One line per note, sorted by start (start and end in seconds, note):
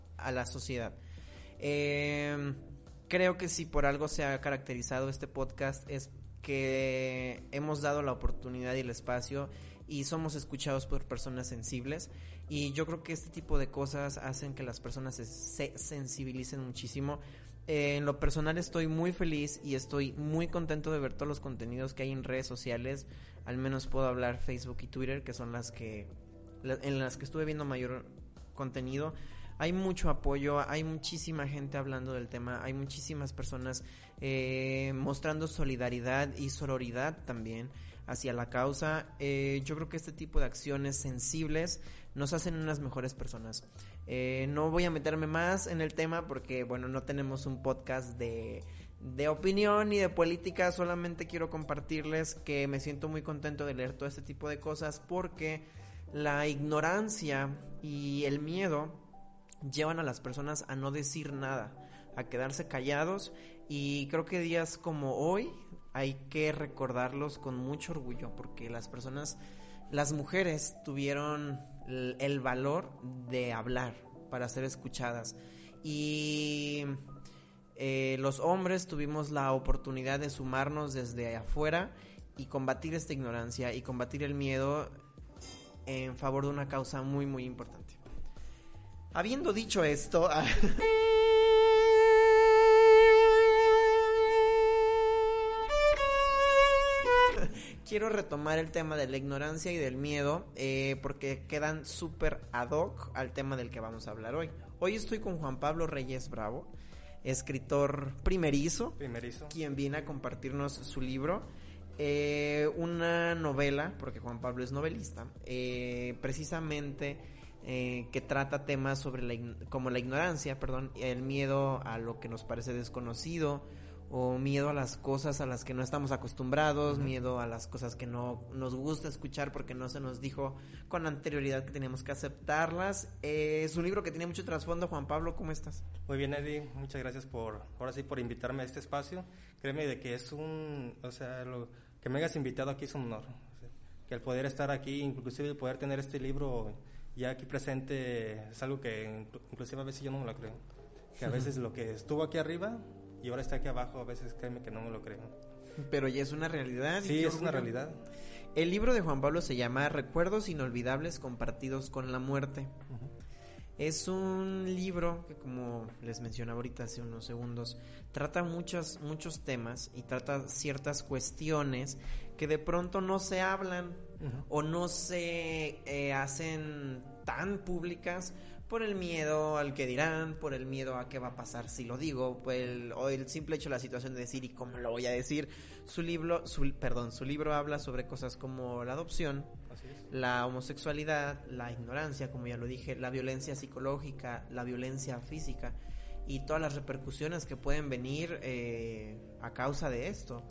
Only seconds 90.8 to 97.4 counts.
90.80 95.68 A4
95.68 95.96 D5
95.97 97.05 C#5
97.05 97.32 B4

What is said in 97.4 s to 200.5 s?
quiero retomar el tema de la ignorancia y del miedo eh, porque quedan súper ad hoc al tema del que vamos a hablar hoy. Hoy estoy con Juan Pablo Reyes Bravo, escritor primerizo, primerizo. quien viene a compartirnos su libro. Eh, una novela, porque Juan Pablo es novelista, eh, precisamente eh, que trata temas sobre la, como la ignorancia, perdón, el miedo a lo que nos parece desconocido o miedo a las cosas a las que no estamos acostumbrados, miedo a las cosas que no nos gusta escuchar porque no se nos dijo con anterioridad que teníamos que aceptarlas. Eh, es un libro que tiene mucho trasfondo. Juan Pablo, ¿cómo estás? Muy bien, Eddie. Muchas gracias por, ahora sí, por invitarme a este espacio. Créeme de que es un, o sea, lo, que me hayas invitado aquí es un honor. que el poder estar aquí, inclusive el poder tener este libro ya aquí presente es algo que inclusive a veces yo no me lo creo. Que a veces lo que estuvo aquí arriba y ahora está aquí abajo, a veces créeme que no me lo creo. Pero ya es una realidad. Sí, es una realidad. El libro de Juan Pablo se llama Recuerdos inolvidables compartidos con la muerte. Es un libro que, como les mencionaba ahorita hace unos segundos, trata muchos, muchos temas y trata ciertas cuestiones que de pronto no se hablan o no se eh, hacen tan públicas por el miedo al que dirán, por el miedo a qué va a pasar si lo digo, por el, o el simple hecho de la situación de decir y cómo lo voy a decir. Su libro, su, perdón, su libro habla sobre cosas como la adopción, la homosexualidad, la ignorancia, como ya lo dije, la violencia psicológica, la violencia física y todas las repercusiones que pueden venir eh, a causa de esto.